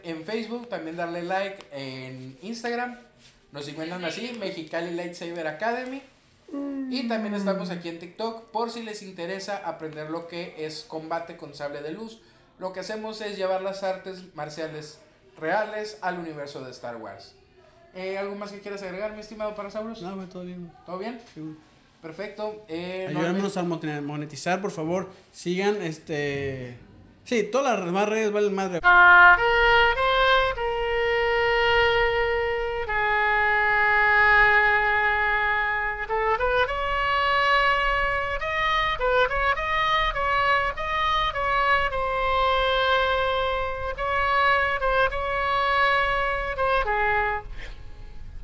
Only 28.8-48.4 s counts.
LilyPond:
\new Staff \with { instrumentName = "oboe" } { \time 4/4 \tempo 4 = 103 f'4 ais'4 c''4 ais'4~ | ais'2. gis'4~ | gis'1~ | gis'8 a'8 b'8 cis''2~ cis''8~ |
cis''8 dis''4 b'8 cis''8 dis''4 cis''8~ | cis''8 dis''4 cis''4 c''4.~ | c''2 cis''4. c''8 | cis''2~ cis''8 c''8 gis'4 | }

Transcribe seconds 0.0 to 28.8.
en Facebook, también darle like en Instagram. Nos encuentran así, Mexicali Lightsaber Academy. Y también estamos aquí en TikTok por si les interesa aprender lo que es combate con sable de luz. Lo que hacemos es llevar las artes marciales reales al universo de Star Wars. Eh, ¿Algo más que quieras agregar, mi estimado Parasaurus? No, güey, todo bien. ¿Todo bien? Sí. Perfecto. Eh, no Ayúdanos a monetizar, por favor. Sigan este. Sí, todas las demás redes valen madre,